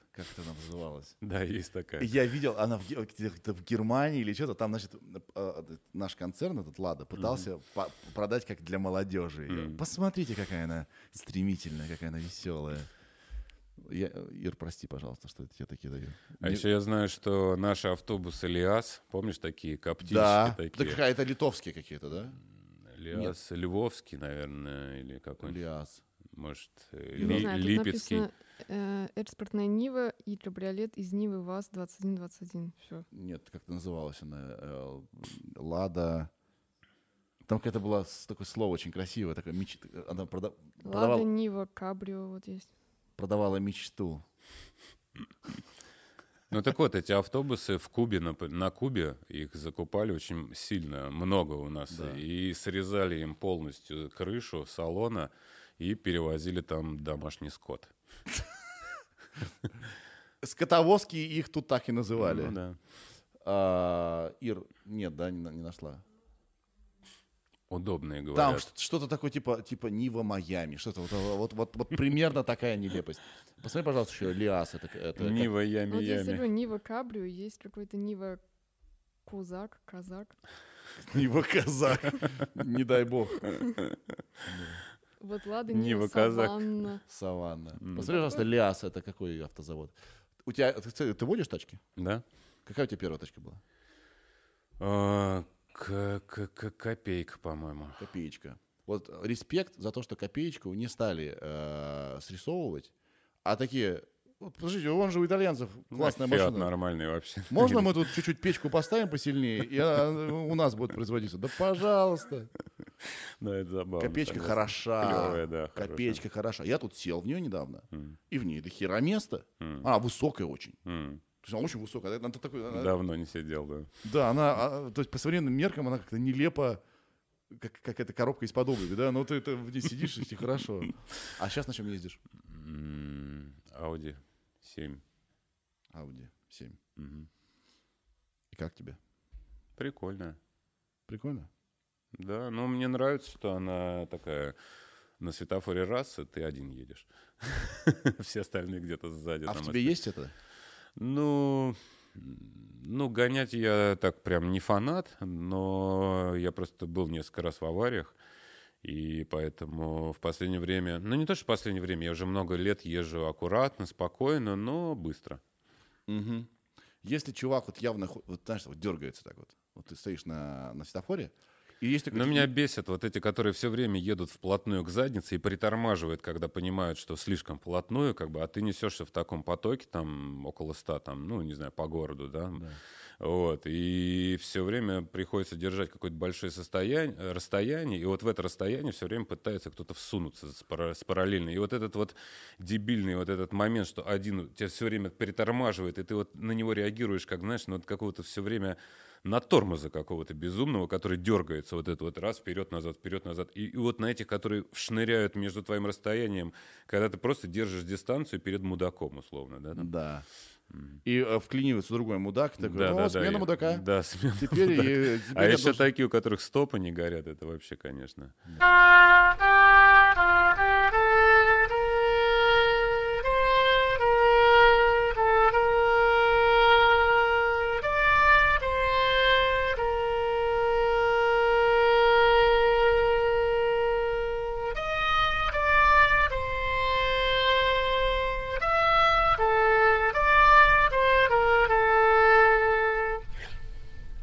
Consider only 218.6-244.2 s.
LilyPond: \new Staff \with { instrumentName = "oboe" } { \time 4/4 \tempo 4 = 78 f'4 g'4 f'8 g'8 a'4 | ais'2 c''4 ais'4~ | ais'8 a'8 ais'2. | d''4 c''4. ais'4.~ |
ais'1~ | ais'4 dis''4 d''4 c''4~ | c''2 e''4 a'4 | d''4 c''8 ais'8 a'2 | }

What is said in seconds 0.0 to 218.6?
Как это называлась? Да, есть такая. Я видел, она в, в Германии или что-то, там, значит, э, наш концерн, этот Лада, пытался по- продать как для молодежи. её. Посмотрите, какая она стремительная, какая она веселая. Я, Ир, прости, пожалуйста, что я такие даю. А Не- еще я знаю, что наши автобусы Лиас, помнишь, такие коптильщики да, такие? так какая-то литовские какие-то, да? Лиас Львовский, наверное, или какой-нибудь, Лиас. Может, э, Не Ли- знаю, тут Липецкий. написано э, экспортная Нива и кабриолет из Нивы ВАЗ-2121. Все. Нет, как это называлась она? э, Лада. Там какая-то была с- такое слово очень красивое, такое меч... она прода- Лада, продавала, Нива, Кабрио вот есть. продавала мечту. Ну так вот, эти автобусы в Кубе, нап- на Кубе, их закупали очень сильно, много у нас. И срезали им полностью крышу салона и перевозили там домашний скот. Скотовозки их тут так и называли. Ну да. А, Ир, нет, да, не, не нашла. Удобные, Там говорят. ш- что-то такое типа, типа Нива Майами, что-то вот, вот, вот, вот примерно такая нелепость. Посмотри, пожалуйста, еще Лиас. Это, это как- Нива, Ну, вот ями-ями. говорю, Нива Кабрио, есть какой-то Нива Кузак, Казак. Нива Казак. Не дай бог. Вот Лада, Нива Нива, Казак. Саванна. Саванна. Посмотри, пожалуйста, Лиас. Это какой автозавод? У тебя, ты, ты водишь тачки? Да? Какая у тебя первая тачка была? А, к- к- к- Копейка, по-моему. Копеечка. Вот респект за то, что копеечку не стали э, срисовывать, а такие, подождите, он же у итальянцев классная Ну, машина. нормальный вообще. Можно мы тут чуть-чуть печку поставим посильнее, и у нас будет производиться? Да пожалуйста. Да, это забавно. Копеечка хороша. Клёвая, да, Копеечка хороша. Я тут сел в нее недавно, и в ней до хера места. Она высокая очень. То есть она очень высокая. Она такой, она- Давно не сидел, да. Да, она, а, то есть по современным меркам она как-то нелепо, как какая-то коробка из-под обуви, да? Но ты это в ней сидишь, и хорошо. А сейчас на чем ездишь? М, Audi 7. Audi 7. И как тебе? Прикольно. Прикольно? Да, но мне нравится, что она такая на светофоре раз, и ты один едешь. Все остальные где-то сзади. А в тебе есть это? Ну, ну, гонять я так прям не фанат, но я просто был несколько раз в авариях, и поэтому в последнее время, ну не то, что в последнее время, я уже много лет езжу аккуратно, спокойно, но быстро. Мгм. Если чувак вот явно, вот, знаешь, вот дергается так вот, вот ты стоишь на, на светофоре, и есть такой... Но тип- меня бесят вот эти, которые все время едут вплотную к заднице и притормаживают, когда понимают, что слишком вплотную, как бы, а ты несешься в таком потоке, там, около ста, там, ну, не знаю, по городу, да, вот, и все время приходится держать какое-то большое состояние, расстояние, и вот в это расстояние все время пытается кто-то всунуться с, пара- с параллельно, и вот этот вот дебильный вот этот момент, что один тебя все время притормаживает, и ты вот на него реагируешь, как, знаешь, ну, вот какого-то все время на тормоза какого-то безумного, который дергается вот это вот раз, вперед-назад, вперед-назад. И, и вот на этих, которые шныряют между твоим расстоянием, когда ты просто держишь дистанцию перед мудаком, условно, да? там? Да. И э, вклинивается другой мудак, такой, Да, о, да, да, смена и- мудака. Да, смена Теперь, мудака. и- теперь А еще должен- такие, у которых стопы не горят, это вообще, конечно,